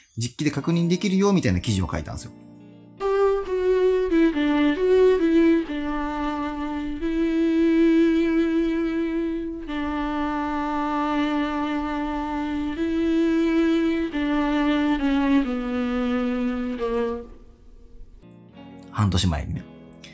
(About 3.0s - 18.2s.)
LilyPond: \new Staff \with { instrumentName = "viola" } { \time 4/4 \tempo 4 = 135 g'4 fis'4. e'8 d'4 | fis'4 e'4 d'2~ | d'4 e'2.~ | e'2. d'4~ |
d'1~ | d'2 e'2~ | e'4 d'2 cis'4 | b2. ais4 | }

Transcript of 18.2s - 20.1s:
半年前にね。